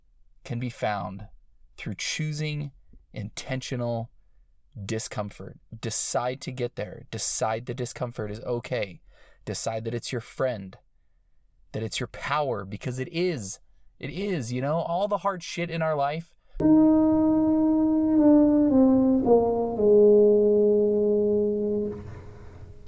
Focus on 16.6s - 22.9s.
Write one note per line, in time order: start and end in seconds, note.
16.60 18.17 D#4
18.17 18.70 D4
18.70 19.22 C4
19.25 19.76 A#3
19.76 21.87 G#3